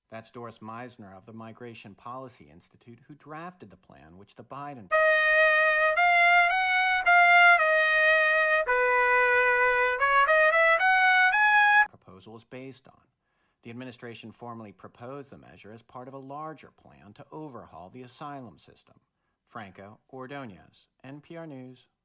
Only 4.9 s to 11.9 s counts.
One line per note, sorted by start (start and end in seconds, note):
4.91 5.96 D#5
5.96 6.49 F5
6.49 7.03 F#5
7.05 7.58 F5
7.58 8.65 D#5
8.66 9.99 B4
9.99 10.26 C#5
10.26 10.51 D#5
10.51 10.78 E5
10.79 11.31 F#5
11.31 11.85 G#5